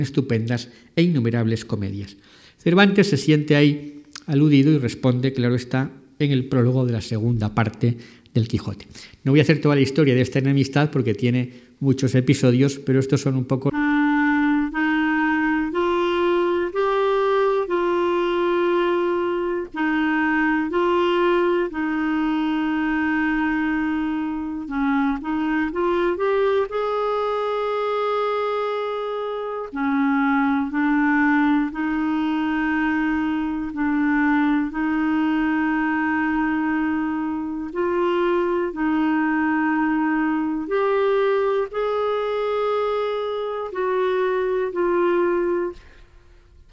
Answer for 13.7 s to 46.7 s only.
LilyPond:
\new Staff \with { instrumentName = "clarinet" } { \time 4/4 \tempo 4 = 60 d'4 dis'4 f'4 g'4 | f'2 dis'4 f'4 | dis'2. cis'8 dis'8 | f'8 g'8 gis'2. |
cis'4 d'4 dis'2 | d'4 dis'2. | f'4 dis'2 g'4 | gis'2 fis'4 f'4 | }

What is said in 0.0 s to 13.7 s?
estupendas e innumerables comedias. Cervantes se siente ahí aludido y responde, claro está, en el prólogo de la segunda parte del Quijote. No voy a hacer toda la historia de esta enemistad porque tiene muchos episodios, pero estos son un poco